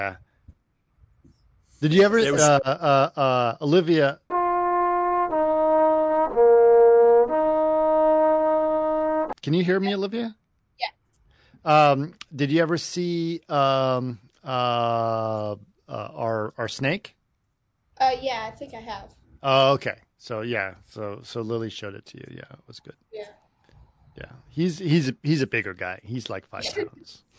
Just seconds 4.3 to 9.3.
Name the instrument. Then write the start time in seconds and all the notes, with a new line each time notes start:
trombone
4.30 F4
5.30 D#4
6.33 A#3
7.28 D#4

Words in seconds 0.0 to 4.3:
Yeah. Did you ever, was- uh, uh, uh, Olivia?